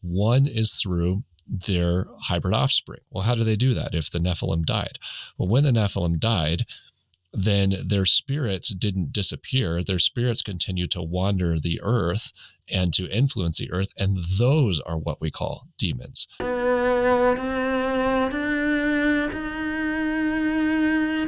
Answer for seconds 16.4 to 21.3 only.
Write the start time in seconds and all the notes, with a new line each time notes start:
16.40 B3
17.36 C4
18.31 D4
19.32 D#4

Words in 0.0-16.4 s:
One is through their hybrid offspring. Well, how do they do that if the Nephilim died? Well, when the Nephilim died, then their spirits didn't disappear. Their spirits continue to wander the earth and to influence the earth. And those are what we call demons.